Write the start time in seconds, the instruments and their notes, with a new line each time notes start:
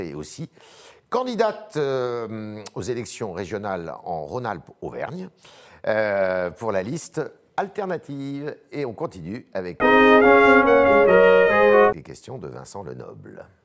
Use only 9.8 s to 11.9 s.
9.80 tuba C4, trombone D#4, horn G#4, trumpet D#5
10.21 trombone C#4, tuba C#4, trumpet F5
10.45 tuba C4
10.64 tuba A#3, horn C#5, trumpet F#5
10.85 tuba G#3, trumpet F5
11.06 tuba F#3, trombone A#4, trumpet D#5
11.48 tuba G#3, trombone G#4, horn C5
11.72 trombone F#4